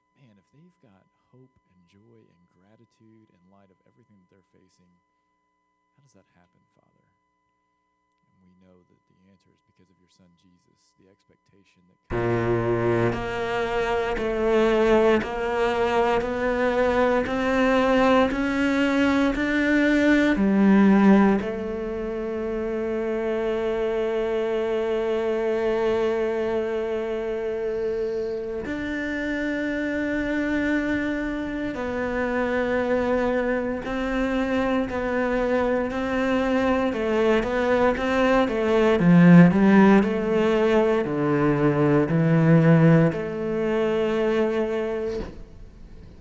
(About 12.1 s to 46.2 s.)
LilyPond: \new Staff \with { instrumentName = "cello" } { \time 4/4 \tempo 4 = 58 ais,4 ais4 a4 ais4 | b4 c'4 cis'4 d'4 | g4 a2.~ | a1 |
d'2. b4~ | b4 c'4 b4 c'4 | a8 b8 c'8 a8 f8 g8 a4 | d4 e4 a2 | }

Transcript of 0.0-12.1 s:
Man, if they've got hope and joy and gratitude in light of everything that they're facing, how does that happen, Father? And we know that the answer is because of your Son Jesus, the expectation that